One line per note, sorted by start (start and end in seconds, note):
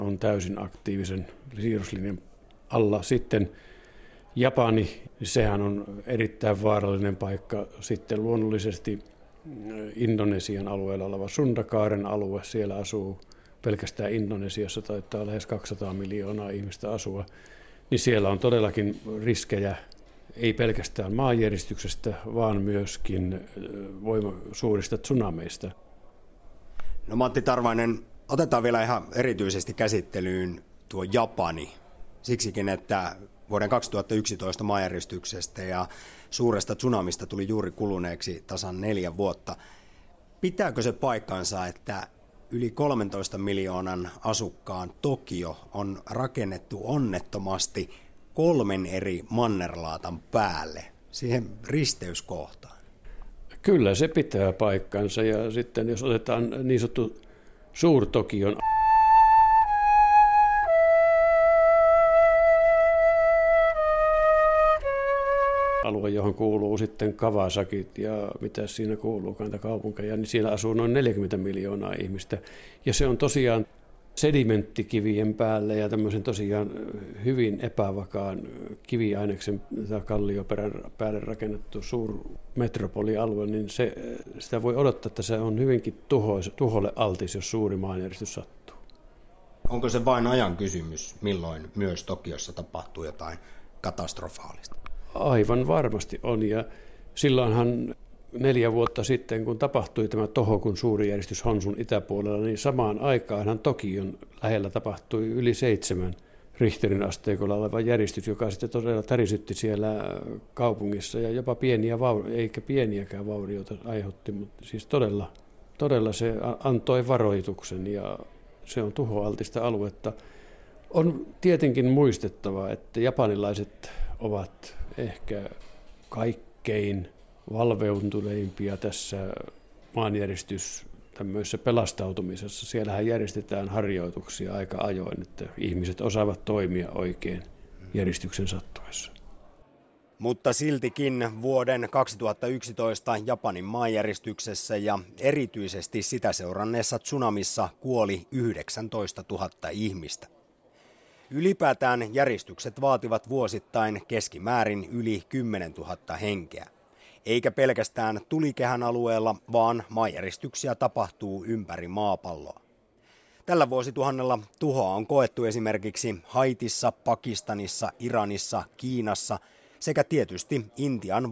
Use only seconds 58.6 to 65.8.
58.60 59.63 A5
59.63 60.65 G#5
60.65 63.74 E5
63.74 64.77 D#5
64.82 65.83 C#5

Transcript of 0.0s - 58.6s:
on täysin aktiivisen siirroslinjan alla. Sitten Japani, sehän on erittäin vaarallinen paikka. Sitten luonnollisesti Indonesian alueella oleva Sundakaaren alue, siellä asuu pelkästään Indonesiassa taitaa lähes 200 miljoonaa ihmistä asua, niin siellä on todellakin riskejä ei pelkästään maanjäristyksestä, vaan myöskin voima, suurista tsunameista. No Matti Tarvainen, otetaan vielä ihan erityisesti käsittelyyn tuo Japani. Siksikin, että vuoden 2011 maanjäristyksestä ja suuresta tsunamista tuli juuri kuluneeksi tasan neljä vuotta. Pitääkö se paikkansa, että yli 13 miljoonan asukkaan Tokio on rakennettu onnettomasti kolmen eri mannerlaatan päälle, siihen risteyskohtaan. Kyllä se pitää paikkansa ja sitten jos otetaan niin sanottu Suur-Tokion